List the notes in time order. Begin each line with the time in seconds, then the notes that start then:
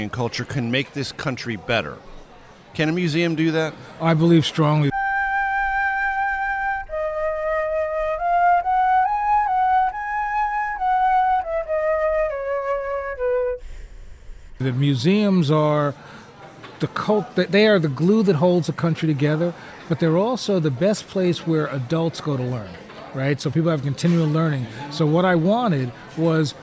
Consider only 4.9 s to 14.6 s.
4.90 G5
6.89 D#5
8.17 F5
8.62 F#5
9.05 G#5
9.47 F#5
9.91 G#5
10.77 F#5
11.43 E5
11.65 D#5
12.30 C#5
13.16 B4